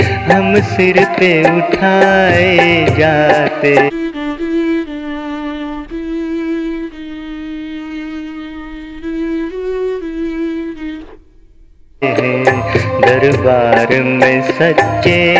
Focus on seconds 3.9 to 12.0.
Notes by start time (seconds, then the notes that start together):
3.90 E4
4.13 D4
4.38 E4
4.86 D4
5.90 E4
6.91 D#4
9.02 E4
9.50 F#4
10.00 E4
10.75 D#4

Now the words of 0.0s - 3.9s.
हम सिर पे उठाए जाते